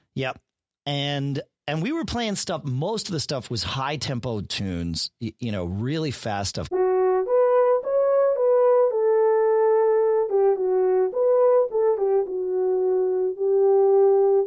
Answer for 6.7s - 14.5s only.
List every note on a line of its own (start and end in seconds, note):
6.71 7.26 F#4
7.26 7.82 B4
7.83 8.36 C#5
8.36 8.90 B4
8.90 10.29 A4
10.29 10.55 G4
10.55 11.11 F#4
11.12 11.68 B4
11.71 11.97 A4
11.97 12.25 G4
12.26 13.36 F#4
13.36 14.46 G4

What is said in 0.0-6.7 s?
Yep. And and we were playing stuff. Most of the stuff was high tempo tunes, you know, really fast stuff.